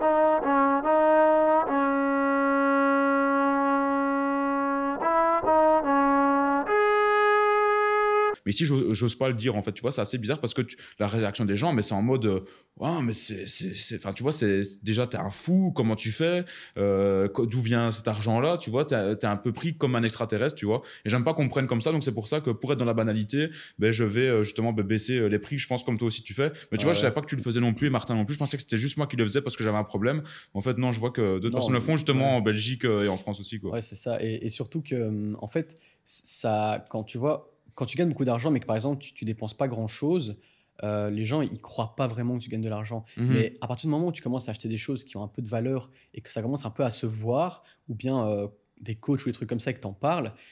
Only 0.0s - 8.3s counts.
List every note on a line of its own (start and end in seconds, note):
0.00 0.42 D#4
0.43 0.83 C#4
0.83 1.66 D#4
1.66 5.00 C#4
5.01 5.42 E4
5.45 5.83 D#4
5.83 6.66 C#4
6.66 8.33 G#4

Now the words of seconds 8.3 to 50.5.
Mais ici, j'ose pas le dire, en fait, tu vois, c'est assez bizarre parce que tu- la réaction des gens, mais c'est en mode, ouais, mais c'est, enfin, tu vois, c'est déjà, t'es un fou, comment tu fais, euh, d'où vient cet argent-là, tu vois, t'es t'es un peu pris comme un extraterrestre, tu vois. Et j'aime pas qu'on me prenne comme ça, donc c'est pour ça que pour être dans la banalité, ben, je vais euh, justement ben, baisser euh, les prix, je pense comme toi aussi tu fais. Mais tu vois, je ouais. savais pas que tu le faisais non plus, et Martin non plus. Je pensais que c'était juste moi qui le faisais parce que j'avais un problème. En fait, non, je vois que d'autres personnes le font justement ouais. en Belgique euh, et en France aussi, quoi. Ouais, c'est ça. Et, et surtout que, en fait, ça, quand tu vois, quand tu gagnes beaucoup d'argent, mais que par exemple, tu, tu dépenses pas grand chose, euh, les gens, ils croient pas vraiment que tu gagnes de l'argent. Mhm. Mais à partir du moment où tu commences à acheter des choses qui ont un peu de valeur et que ça commence un peu à se voir, ou bien euh, des coachs ou des trucs comme ça que t'en parles,